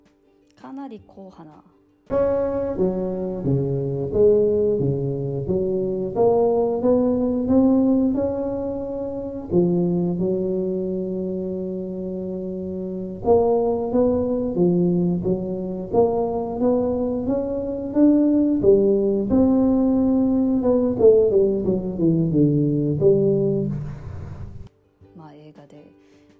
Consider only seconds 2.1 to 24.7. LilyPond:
\new Staff \with { instrumentName = "tuba" } { \time 4/4 \tempo 4 = 89 cis'4 fis4 cis4 gis4 | cis4 fis4 ais4 b4 | c'4 cis'2 f4 | fis1~ |
fis8 ais4 b4 f4 fis8~ | fis8 ais4 b4 cis'4 d'8~ | d'8 g4 c'2 b8 | a8 g8 fis8 e8 d4 g4 | }